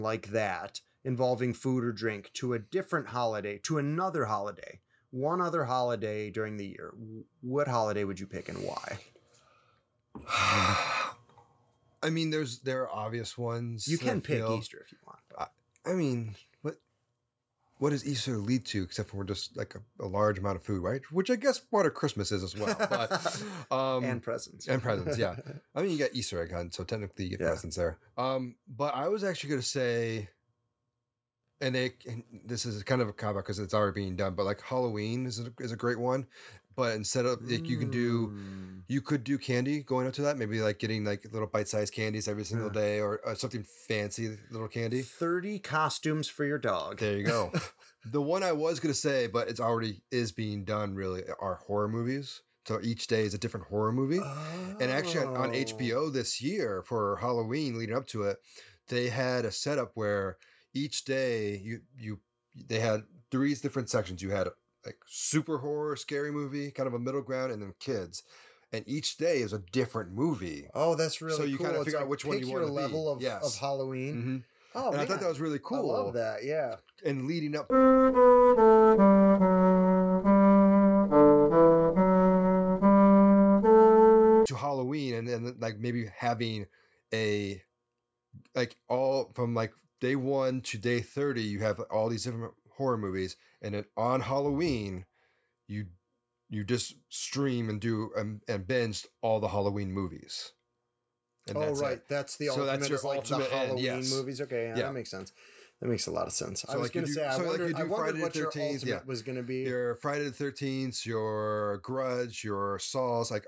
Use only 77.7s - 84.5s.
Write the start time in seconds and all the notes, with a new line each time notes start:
77.70 C4
78.13 B3
78.55 A3
78.96 G3
79.38 F#3
80.22 G3
81.09 D3
81.49 E3
81.95 F#3
82.80 G3
83.61 A3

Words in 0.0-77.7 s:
like that involving food or drink to a different holiday to another holiday one other holiday during the year what holiday would you pick and why I mean, there's there are obvious ones. you can pick feel. easter if you want but- I mean, what does Easter lead to except for just like a, a large amount of food, right? Which I guess part of Christmas is as well. But um and presents and presents, yeah. I mean, you got Easter egg hunt, so technically you get Yeah. presents there. Um, but I was actually going to say, and they, and this is kind of a cop because it's already being done, but like Halloween is a, is a great one. But instead of like you can do, Mm. you could do candy going up to that, maybe like getting like little bite sized candies every single Yeah. day or, or something fancy little candy. 30 costumes for your dog There you go. the one I was gonna say, but it's already is being done. Really, are horror movies. So each day is a different horror movie. And actually, on, on Oh. HBO this year for Halloween, leading up to it, they had a setup where each day you you they had three different sections. You had like super horror, scary movie, kind of a middle ground, and then kids. And each day is a different movie. Oh, that's really So you cool. kinda It's figure out like which one you wanna be. level of, Yes. of Halloween. Mhm. Oh, and I thought that was really cool. I love that. Yeah. and leading up